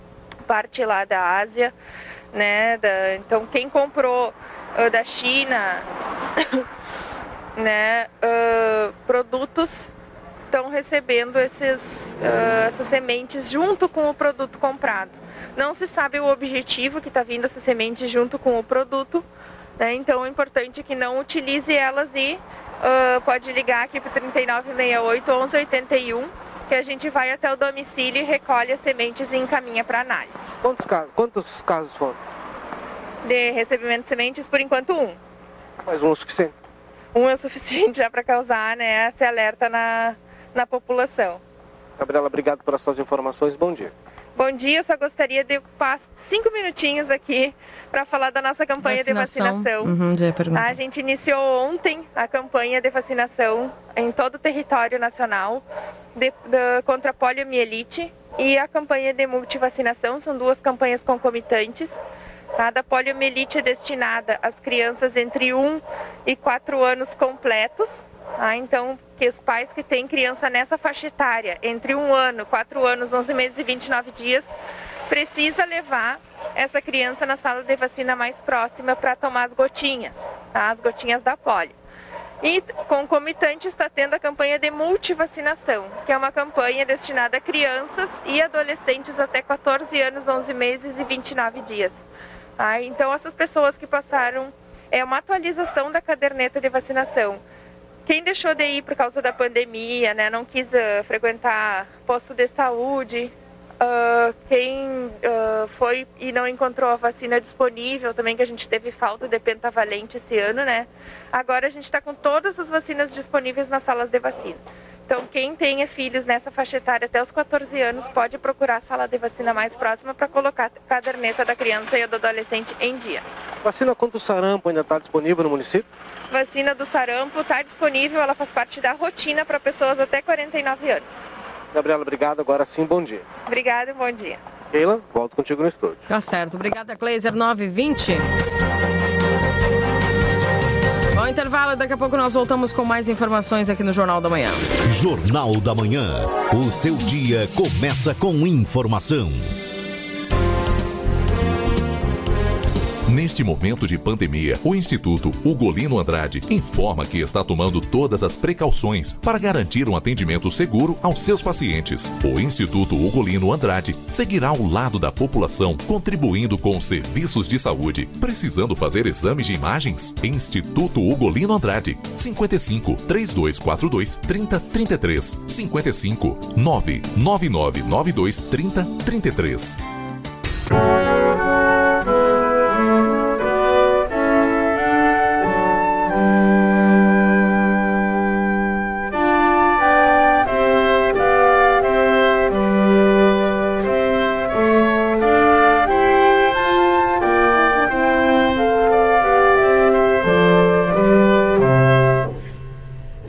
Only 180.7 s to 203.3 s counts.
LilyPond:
<<
  \new Staff \with { instrumentName = "flute" } { \time 4/4 \tempo 4 = 89 fis'8 gis'8 a'4 b'4 cis''4 | d''4 e''4 fis''4 a''4 | g''1~ | g''8 a''4 g''4 e''4 f''8~ |
f''8 e''4 d''2 e''8~ | e''4. f''4 g''4 a''8~ | a''8 g''2 f''4. | e''4 d''2 e''4 | }
  \new Staff \with { instrumentName = "oboe" } { \time 4/4 cis'4 fis'4 e'2 | b'4 a'2. | b'1~ | b'8 d''2 c''4 d''8~ |
d''8 c''4 b'2 c''8~ | c''8 cis''4 d''4 c''4.~ | c''8 d''4 c''4. d''4~ | d''8 c''4. b'4 c''4 | }
  \new Staff \with { instrumentName = "horn" } { \time 4/4 a8 b8 cis'4 b4 a8 cis'8 | fis'4 e'4 d'2~ | d'1~ | d'8 f'4 d'4 g'4.~ |
g'1~ | g'8 a'2 g'4 f'8~ | f'4 e'16 d'16 e'4 a'4 g'8~ | g'4 a'4 g'2 | }
  \new Staff \with { instrumentName = "double bass" } { \time 4/4 fis2 gis4 a4 | b4 cis'4 d'4 fis4 | g1~ | g8 d'4 b4 c'4 b8~ |
b8 c'4 g2 c'8~ | c'8 a4 d'4 e'4 f'8~ | f'8 ais4 c'2 b8 | c'4 f4 g4 c4 | }
>>